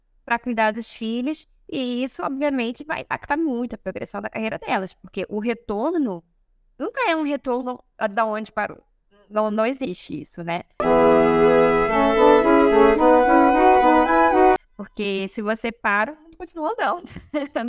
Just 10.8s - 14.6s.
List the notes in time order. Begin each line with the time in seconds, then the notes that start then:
10.80 E3 B3 G#4 E5
11.87 A3 C#4 A4
12.15 B3 D4
12.42 C#4 E4 G#4
12.70 A3 C#4
12.95 B3 D#4 B4 F#5
13.24 C#4 E4
13.52 D#4 F#4
13.80 B3 D#4
14.05 E4 G#5
14.31 D#4 F#4 F#5